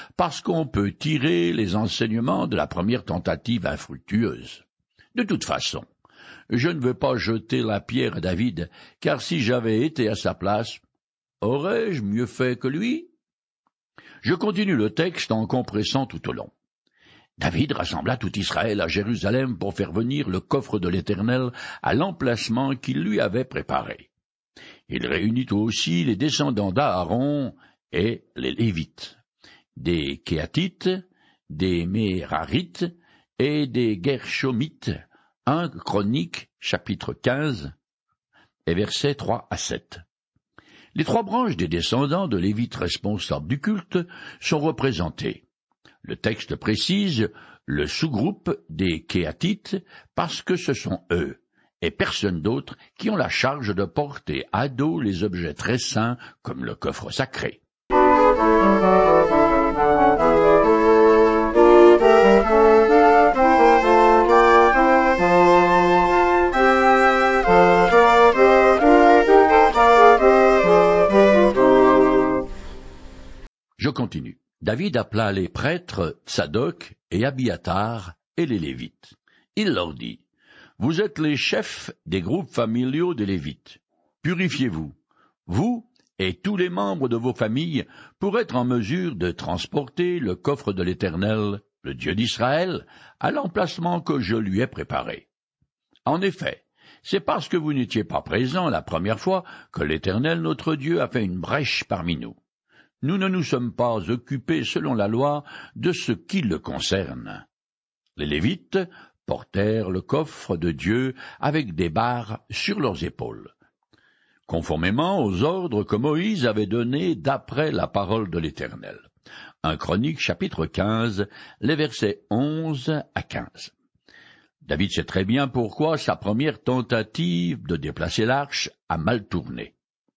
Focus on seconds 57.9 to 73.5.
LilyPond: <<
  \new Staff \with { instrumentName = "flute" } { \time 4/4 \tempo 4 = 132 b'4 cis''4 d''4 e''4 | fis''4 e''8 d''8 cis''2 | d''4 e''2 f''4 | g''4 a''4 g''2 |
a''2. g''4~ | g''4 f''2 dis''4 | f''4 g''4 f''4 dis''4 | d''2 c''2 | }
  \new Staff \with { instrumentName = "viola" } { \time 4/4 fis'8 gis'8 a'2.~ | a'4 gis'4 a'2 | f'4 ais'4 a'2 | c''2 d''4 c''4~ |
c''2. e''4~ | e''4 c''4 d''4 c''4 | ais'4. c''8 d''4 c''4~ | c''4 b'4 g'2 | }
  \new Staff \with { instrumentName = "saxophone" } { \time 4/4 d'4 e'4 fis'4 e'4 | d'8 cis'8 b8 e'2~ e'8 | d'4 g'4 cis'4 d'4 | e'4 f'2 e'4 |
f'2. g'4~ | g'4 a'4 ais'4 g'4 | f'4 g'8 a'8 ais'8 gis'8 g'4 | gis'4 g'8 f'8 dis'2 | }
  \new Staff \with { instrumentName = "bassoon" } { \time 4/4 b4 a8 g8 fis8 e8 d8 cis8 | d4 e4 a2 | ais4 a8 g8 a4 d'4 | c'8 ais8 a4 ais4 c'4 |
f2 f'4 c'4~ | c'4 f4 ais4 c'4 | d'4 dis'4 ais4 c'4 | f4 g4 c2 | }
>>